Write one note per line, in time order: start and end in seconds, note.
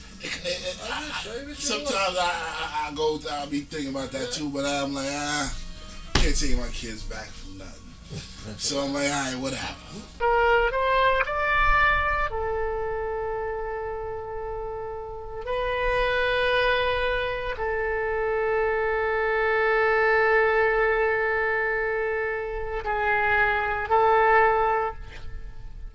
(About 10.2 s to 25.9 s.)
10.20 10.71 A#4
10.71 11.24 C5
11.25 12.30 D5
12.30 15.45 A4
15.45 17.55 B4
17.57 22.84 A4
22.84 23.89 G#4
23.89 24.94 A4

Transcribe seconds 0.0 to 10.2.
I I I, sometimes. I, I I go I'll be thinking about that Yeah. too. But I'm like ah, can't take my kids back from nothing. so I'm like, all right, whatever.